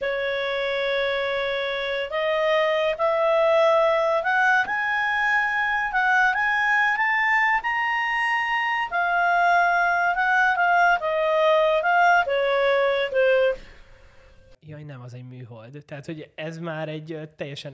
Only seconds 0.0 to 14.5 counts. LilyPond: \new Staff \with { instrumentName = "clarinet" } { \time 4/4 \tempo 4 = 142 cis''1~ | cis''4 dis''2 e''4~ | e''2 fis''4 gis''4~ | gis''2 fis''4 gis''4~ |
gis''8 a''4. ais''2~ | ais''4 f''2. | fis''4 f''4 dis''2 | f''4 cis''2 c''4 | }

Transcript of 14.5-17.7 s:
Jaj, nem, az egy műhold. Tehát, hogy ez már egy teljesen